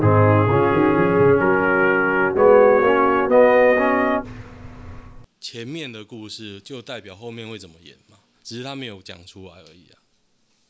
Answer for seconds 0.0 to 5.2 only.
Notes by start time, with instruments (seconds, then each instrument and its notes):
0.00 tuba G#2, trombone C4, horn D#4, trumpet G#4
0.47 tuba C#3, trombone C#4, horn F4
0.71 tuba D#3, horn F#4
0.93 tuba F3, horn G#4
1.19 tuba C#3
1.39 tuba F#3, horn F#4, trumpet A#4
2.35 tuba G#3, trombone B3, trumpet C#5
2.81 tuba A#3, trombone C#4
3.27 tuba B3, trombone B3, trumpet D#5
3.77 trombone C#4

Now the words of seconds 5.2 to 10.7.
前面的故事就代表后面会怎么演嘛，只是他没有讲出来而已啊。